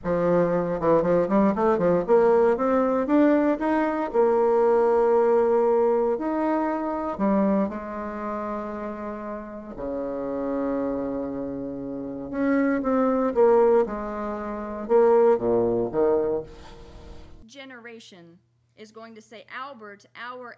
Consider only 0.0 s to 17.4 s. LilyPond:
\new Staff \with { instrumentName = "bassoon" } { \time 4/4 \tempo 4 = 117 f4. e8 f8 g8 a8 f8 | ais4 c'4 d'4 dis'4 | ais1 | dis'2 g4 gis4~ |
gis2. cis4~ | cis1 | cis'4 c'4 ais4 gis4~ | gis4 ais4 ais,4 dis4 | }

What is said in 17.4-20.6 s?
generation is going to say, Albert, our